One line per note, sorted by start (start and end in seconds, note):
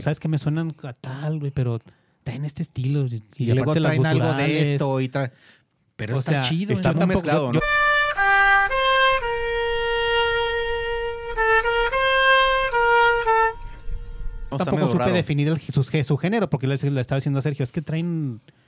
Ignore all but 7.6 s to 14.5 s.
7.60 8.14 D5
8.16 8.69 G4
8.69 9.21 C5
9.21 11.35 A#4
11.36 11.63 A4
11.63 11.90 A#4
11.91 12.71 C5
12.72 13.25 A#4
13.25 13.52 A4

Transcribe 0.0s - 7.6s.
¿sabes que me suenan a tal, güey? Pero traen este estilo. Y, Y, luego traen algo de esto y tra- Pero O está sea, chido. está muy tampoco, mezclado, yo, ¿no?